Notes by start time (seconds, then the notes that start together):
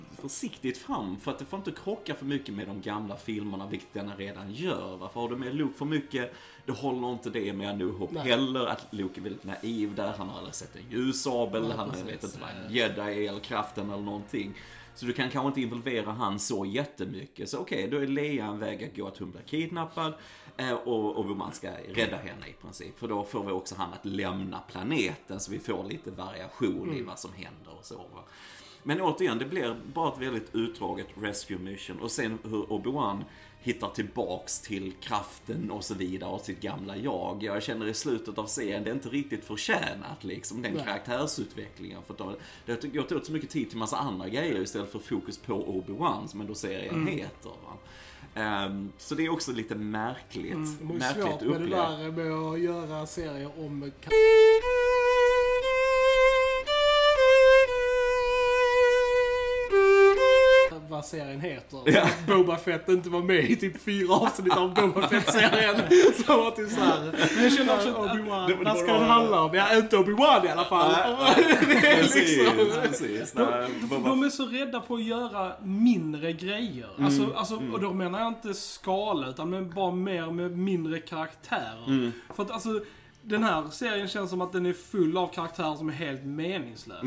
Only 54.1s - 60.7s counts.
54.10 A4
54.61 B4
55.61 C5
56.67 D5
57.15 C5
57.66 B4
59.69 G4
60.16 C5